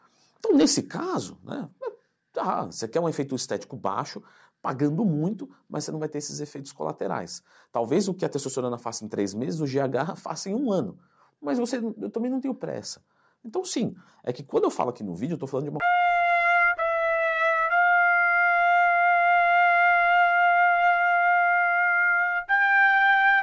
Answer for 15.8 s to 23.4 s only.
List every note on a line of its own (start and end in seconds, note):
15.80 16.75 F5
16.77 17.70 E5
17.70 22.46 F5
22.48 23.43 G5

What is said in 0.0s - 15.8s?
Então, nesse caso, né, tá, você quer um efeito estético baixo, pagando muito, mas você não vai ter esses efeitos colaterais. Talvez o que a testosterona faça em três meses, o GH faça em um ano. Mas você, eu também não tenho pressa. Então, sim, é que quando eu falo aqui no vídeo, eu estou falando de uma